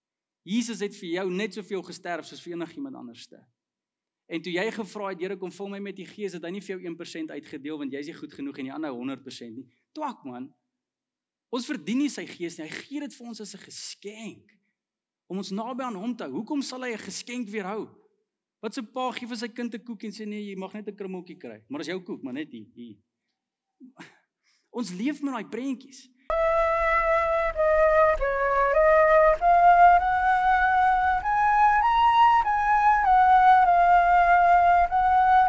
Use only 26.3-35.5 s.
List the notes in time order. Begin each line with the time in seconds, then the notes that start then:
26.30 E5
27.54 D#5
28.19 C#5
28.73 D#5
29.40 F5
29.98 F#5
31.22 G#5
31.82 A#5
32.44 G#5
33.04 F#5
33.65 F5
34.89 F#5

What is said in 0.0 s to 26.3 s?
Jesus het vir jou net soveel gesterf soos vir enigiemand anderste. En toe jy gevra het, Here, kom vul my met die Gees, het hy nie vir jou 1% uitgedeel want jy's nie goed genoeg en die ander 100% nie. Twak man. Ons verdien nie sy Gees nie. Hy gee dit vir ons as 'n geskenk om ons naby aan hom te hou. Hoekom sal hy 'n geskenk weerhou? Wat 'n pa gee vir sy kind 'n koek en sê nee, jy mag net 'n krummeltjie kry. Maar as jou koek, maar net hier, hier. Ons leef met daai prentjies